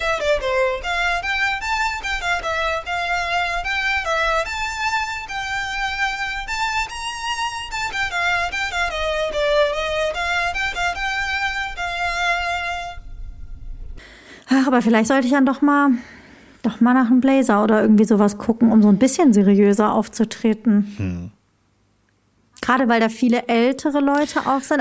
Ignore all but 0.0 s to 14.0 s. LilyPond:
\new Staff \with { instrumentName = "violin" } { \time 4/4 \tempo 4 = 148 e''8 d''8 c''4 f''4 g''4 | a''4 g''8 f''8 e''4 f''4~ | f''4 g''4 e''4 a''4~ | a''4 g''2. |
a''4 ais''2 a''8 g''8 | f''4 g''8 f''8 dis''4 d''4 | dis''4 f''4 g''8 f''8 g''4~ | g''4 f''2. | }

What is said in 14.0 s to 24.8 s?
Ach, aber vielleicht sollte ich dann doch mal, doch mal nach einem Blazer oder irgendwie sowas gucken, um so ein bisschen seriöser aufzutreten. Hm. Gerade weil da viele ältere Leute auch sind.